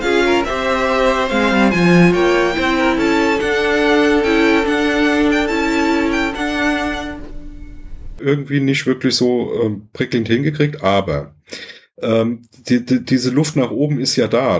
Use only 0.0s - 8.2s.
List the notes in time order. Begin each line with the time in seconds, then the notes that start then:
0.00 C#4 F4 G#4 F5
0.25 A#4
0.44 C4 G4 C5 E5
1.28 G#3 C4 F5
1.51 G3
1.70 F3 F4 G#5
2.11 A#3 C#5 G5
2.52 C4 E4 C5
2.77 A#4
2.96 C#4 A4 A5
3.40 D4 F#5
4.23 C#4 E4 G5
4.62 D4 F#5
5.31 G5
5.47 C#4 E4 A5
6.11 G5
6.34 D4 F#5